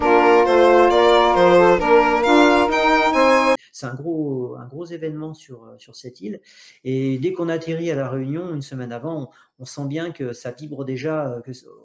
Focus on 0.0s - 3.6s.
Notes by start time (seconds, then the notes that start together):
0.00 A#3 D4 F4 A#4
0.45 A3 F4 C5
0.90 A#3 A#4 D5
1.34 F3 C5
1.56 A4
1.77 A#3 D4 A#4
2.23 D4 F4 F5
2.67 D#4 G5
3.12 C4 C5 G#5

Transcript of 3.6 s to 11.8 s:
C'est un gros, un gros événement sur sur cette île. Et dès qu'on atterrit à la Réunion une semaine avant, on, sent bien que ça vibre déjà, que